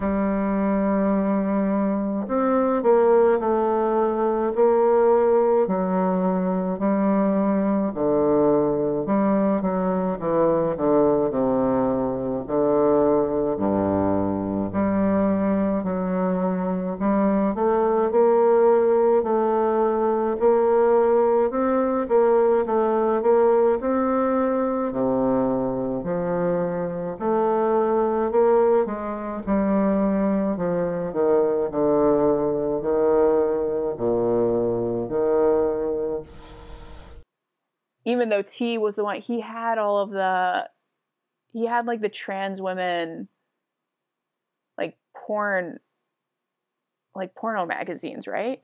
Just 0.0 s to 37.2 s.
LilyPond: \new Staff \with { instrumentName = "bassoon" } { \time 4/4 \tempo 4 = 53 g2 c'8 ais8 a4 | ais4 fis4 g4 d4 | g8 fis8 e8 d8 c4 d4 | g,4 g4 fis4 g8 a8 |
ais4 a4 ais4 c'8 ais8 | a8 ais8 c'4 c4 f4 | a4 ais8 gis8 g4 f8 dis8 | d4 dis4 ais,4 dis4 | }